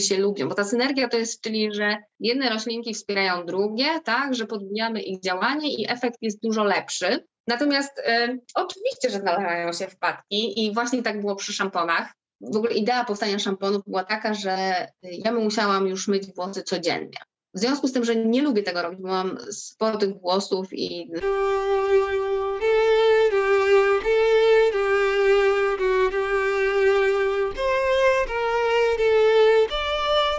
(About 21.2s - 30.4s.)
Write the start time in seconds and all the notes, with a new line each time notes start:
21.20 G4
22.60 A4
23.30 G4
24.03 A4
24.72 G4
25.78 F#4
26.11 G4
27.55 C5
28.27 A#4
28.97 A4
29.69 D5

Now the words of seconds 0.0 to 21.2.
się lubią. Bo ta synergia to jest, czyli, że jedne roślinki wspierają drugie, tak, że podbijamy ich działanie i efekt jest dużo lepszy. Natomiast y, oczywiście, że nalewają się wpadki i właśnie tak było przy szamponach w ogóle idea powstania szamponu była taka, że ja musiałam już myć włosy codziennie. W związku z tym, że nie lubię tego robić, bo mam sporo tych włosów i